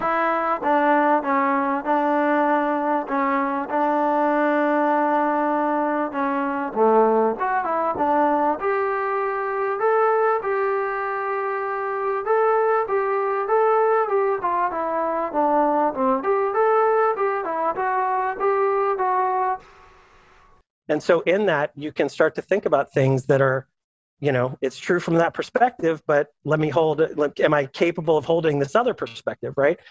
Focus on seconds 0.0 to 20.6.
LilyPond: \new Staff \with { instrumentName = "trombone" } { \time 4/4 \tempo 4 = 98 e'4 d'4 cis'4 d'4~ | d'4 cis'4 d'2~ | d'2 cis'4 a4 | fis'8 e'8 d'4 g'2 |
a'4 g'2. | a'4 g'4 a'4 g'8 f'8 | e'4 d'4 c'8 g'8 a'4 | g'8 e'8 fis'4 g'4 fis'4 | }